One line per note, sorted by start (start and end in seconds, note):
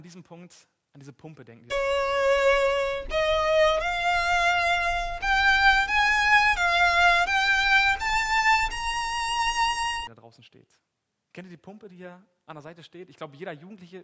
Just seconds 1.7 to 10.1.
1.70 3.05 C#5
3.10 3.80 D#5
3.80 5.19 F5
5.21 5.87 G5
5.87 6.56 G#5
6.56 7.26 F5
7.26 7.96 G5
7.99 8.69 A5
8.70 10.07 A#5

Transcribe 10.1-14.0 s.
da draußen steht. Kennt ihr die Pumpe, die hier an der Seite steht? Ich glaube, jeder Jugendliche